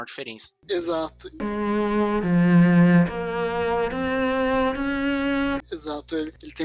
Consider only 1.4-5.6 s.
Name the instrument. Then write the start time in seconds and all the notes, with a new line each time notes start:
cello
1.40 G#3
2.22 F3
3.07 A#3
3.91 C4
4.75 C#4